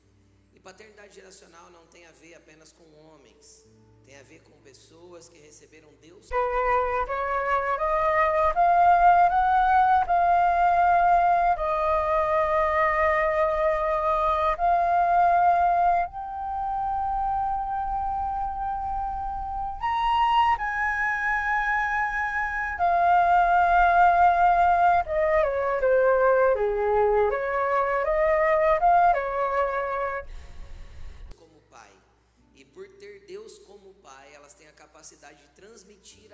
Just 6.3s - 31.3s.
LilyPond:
\new Staff \with { instrumentName = "flute" } { \time 4/4 \tempo 4 = 80 b'4 cis''4 dis''4 f''4 | fis''4 f''2 dis''4~ | dis''2. f''4~ | f''4 g''2.~ |
g''2 ais''4 gis''4~ | gis''2 f''2~ | f''4 dis''8 cis''8 c''4 gis'4 | cis''4 dis''4 f''8 cis''4. | }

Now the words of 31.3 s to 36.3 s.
como pai. E por ter Deus como pai, elas têm a capacidade de transmitir